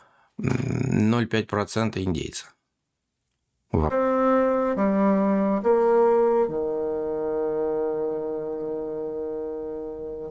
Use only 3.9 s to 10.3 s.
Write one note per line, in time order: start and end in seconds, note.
3.90 4.76 C4
4.76 5.61 G3
5.63 6.48 A#3
6.48 10.31 D#3